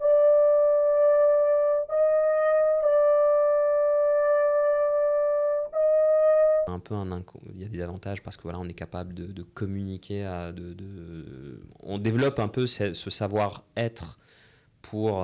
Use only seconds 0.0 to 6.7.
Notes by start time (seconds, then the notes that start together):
0.00 D5
1.89 D#5
2.83 D5
5.72 D#5